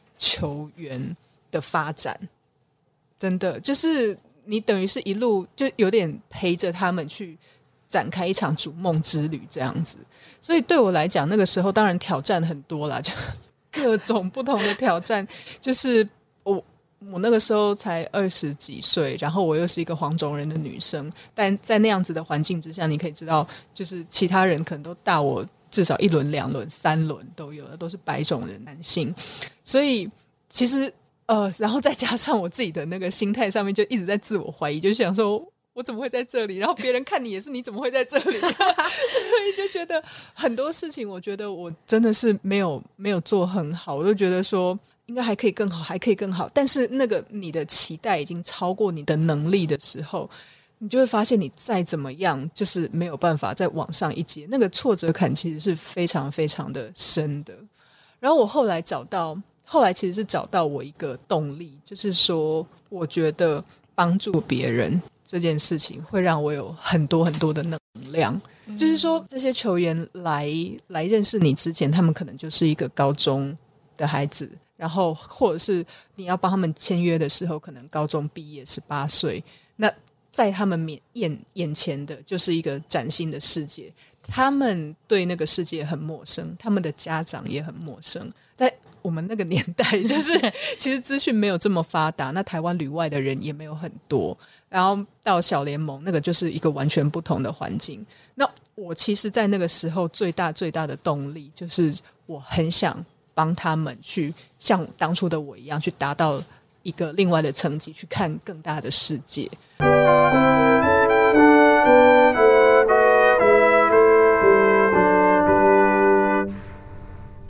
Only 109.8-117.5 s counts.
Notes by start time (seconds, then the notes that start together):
109.80 B3 G4 D5 G5
110.06 F4
110.31 C4 E4 C5
110.56 A#4
110.81 C#4 A4 A5
111.09 G5
111.31 D4 F#5
111.38 D4
111.82 B3 B4 G5
112.33 A3 E4 C5 F#5
112.86 F#4 B4 D#5
113.38 G#3 E4 E5
113.89 A3 A4 C5
114.41 G3
114.93 F#3 D4
115.45 G3 G4 B4